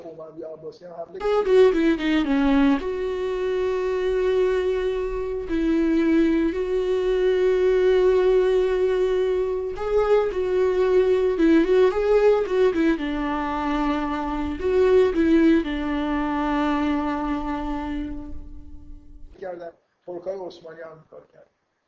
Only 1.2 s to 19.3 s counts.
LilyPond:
\new Staff \with { instrumentName = "viola" } { \time 4/4 \tempo 4 = 112 gis'8 fis'8 e'8 dis'8 cis'4 fis'4~ | fis'1 | e'2 fis'2~ | fis'1 |
gis'4 fis'2 e'8 fis'8 | gis'4 fis'8 e'8 d'2~ | d'4 fis'4 e'4 d'4~ | d'1 | }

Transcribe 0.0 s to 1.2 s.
اموی عباسی هم حمله